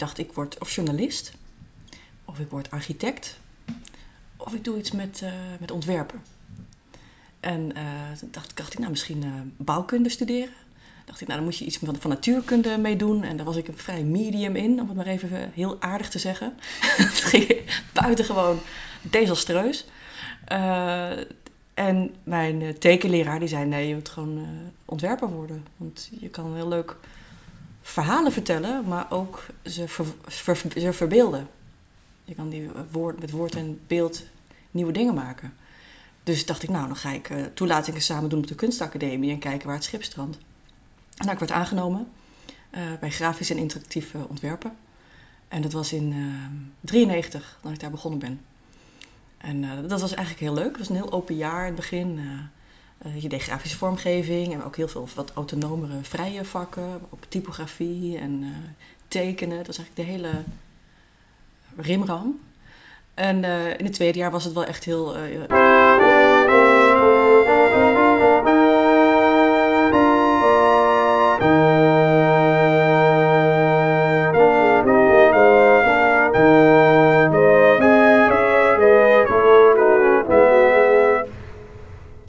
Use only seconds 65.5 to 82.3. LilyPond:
<<
  \new Staff \with { instrumentName = "trumpet" } { \time 4/4 \tempo 4 = 122 c''4 d''4 e''4 f''4~ | f''2 g''2~ | g''4 ais''2. | g''1~ |
g''2 f''4 dis''4 | f''2 g''2 | dis''4 gis''4 e''4 dis''4 | cis''4 b'4 e''2 | }
  \new Staff \with { instrumentName = "horn" } { \time 4/4 g'2. a'4 | ais'1~ | ais'2 d''2 | ais'1~ |
ais'2~ ais'8 gis'8 g'4 | c''4 ais'2. | c''4 dis''4 cis''4 b'4 | a'4 fis'4 e'8 fis'8 gis'4 | }
  \new Staff \with { instrumentName = "trombone" } { \time 4/4 e'4 d'4 c'2 | d'8 dis'8 f'8 d'8 dis'2~ | dis'4 f'2. | dis'1~ |
dis'2 d'4 dis'4~ | dis'4 d'4 dis'2~ | dis'4 gis'2. | e'4 dis'8 cis'8 b2 | }
  \new Staff \with { instrumentName = "tuba" } { \time 4/4 c'4 b4 ais4 a4 | ais8 c'8 d'8 ais8 dis'2~ | dis'4 d'4 ais2 | dis1~ |
dis2 ais4 c'8 ais8 | gis4 ais4 dis2 | gis4 c'4 cis'4 gis4 | a2 gis2 | }
>>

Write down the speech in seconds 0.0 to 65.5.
dacht, ik word of journalist, of ik word architect, of ik doe iets met, uh, met ontwerpen. En uh, toen dacht, ik, nou, misschien uh, bouwkunde studeren. dacht ik, nou, dan moet je iets van, van natuurkunde mee doen. En daar was ik een vrij medium in, om het maar even heel aardig te zeggen. Het ging buitengewoon desastreus. En mijn tekenleraar die zei, nee, je moet gewoon ontwerper worden. Want je kan heel leuk verhalen vertellen, maar ook ze, ze verbeelden. Je kan die woord, met woord en beeld nieuwe dingen maken. Dus dacht ik, nou, dan ga ik uh, toelatingen samen doen op de kunstacademie en kijken waar het schip strandt. Nou, ik werd aangenomen uh, bij grafisch en interactieve ontwerpen. En dat was in 1993 uh, dat ik daar begonnen ben. En uh, dat was eigenlijk heel leuk. Het was een heel open jaar in het begin. je deed grafische vormgeving en ook heel veel wat autonomere vrije vakken. Op typografie en tekenen. Dat was eigenlijk de hele rimram. En uh, in het tweede jaar was het wel echt heel, uh,